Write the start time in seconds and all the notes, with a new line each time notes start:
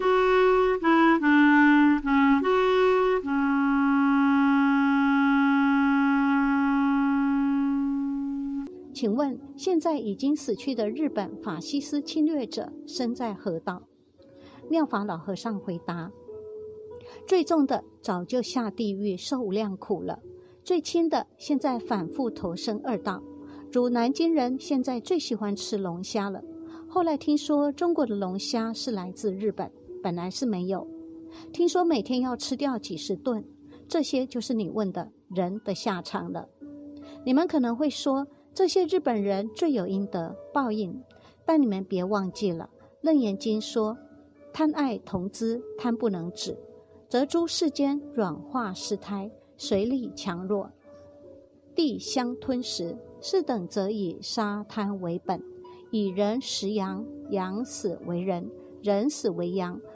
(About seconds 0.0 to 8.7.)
0.00 F#4
0.80 E4
1.19 D4
2.02 C#4
2.41 F#4
3.22 C#4